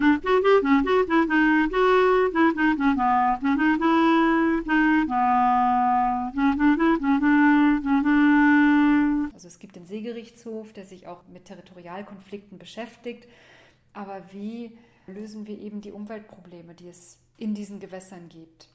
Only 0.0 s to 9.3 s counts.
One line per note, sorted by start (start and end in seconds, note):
0.00 0.18 D4
0.23 0.41 F#4
0.41 0.62 G4
0.62 0.83 C#4
0.83 1.04 F#4
1.07 1.27 E4
1.27 1.69 D#4
1.70 2.31 F#4
2.31 2.52 E4
2.54 2.75 D#4
2.76 2.95 C#4
2.95 3.37 B3
3.41 3.56 C#4
3.56 3.77 D#4
3.78 4.62 E4
4.65 5.06 D#4
5.06 6.33 B3
6.33 6.54 C#4
6.56 6.76 D4
6.76 6.97 E4
6.99 7.19 C#4
7.19 7.81 D4
7.81 8.02 C#4
8.02 9.28 D4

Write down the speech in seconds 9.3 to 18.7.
Also es gibt den Seegerichtshof, der sich auch mit Territorialkonflikten beschäftigt. Aber wie lösen wir eben die Umweltprobleme, die es in diesen Gewässern gibt.